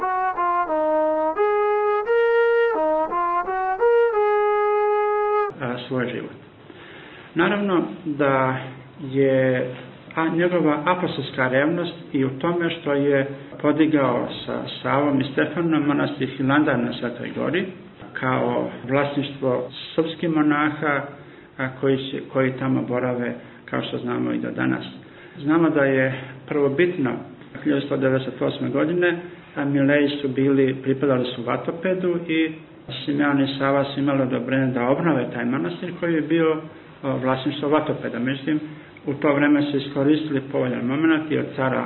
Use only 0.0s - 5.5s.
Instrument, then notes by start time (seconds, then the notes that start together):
trombone
0.00 F#4
0.35 F4
0.67 D#4
1.35 G#4
2.05 A#4
2.74 D#4
3.10 F4
3.45 F#4
3.79 A#4
4.13 G#4